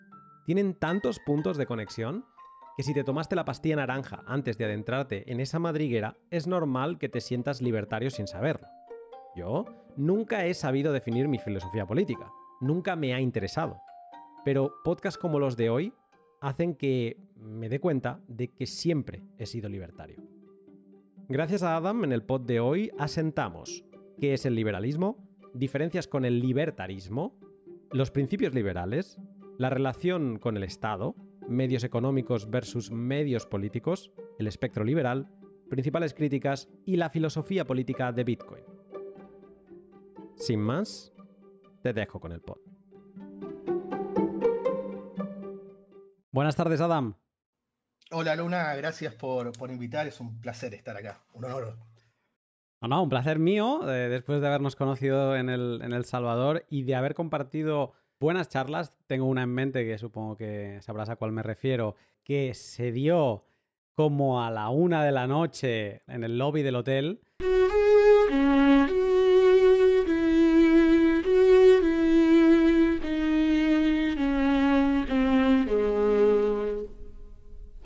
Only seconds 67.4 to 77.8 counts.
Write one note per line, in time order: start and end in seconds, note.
67.40 67.69 F#4
67.69 68.28 G#4
68.29 68.87 C#4
68.87 70.05 F#4
70.05 71.23 E4
71.24 71.81 F#4
71.81 72.99 E4
73.03 74.16 D#4
74.16 75.04 C#4
75.08 75.66 C4
75.66 76.84 G#3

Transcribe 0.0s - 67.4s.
Tienen tantos puntos de conexión que si te tomaste la pastilla naranja antes de adentrarte en esa madriguera, es normal que te sientas libertario sin saberlo. Yo nunca he sabido definir mi filosofía política, nunca me ha interesado. Pero podcasts como los de hoy hacen que me dé cuenta de que siempre he sido libertario. Gracias a Adam, en el pod de hoy asentamos qué es el liberalismo, diferencias con el libertarismo, los principios liberales, la relación con el Estado, medios económicos versus medios políticos, el espectro liberal, principales críticas y la filosofía política de Bitcoin. Sin más, te dejo con el pod. Buenas tardes, Adam. Hola, Luna, gracias por, invitar. Es un placer estar acá, un honor. No, no, un placer mío, eh, después de habernos conocido en el, en el Salvador y de haber compartido buenas charlas. Tengo una en mente que supongo que sabrás a cuál me refiero, que se dio como a la una de la noche en el lobby del hotel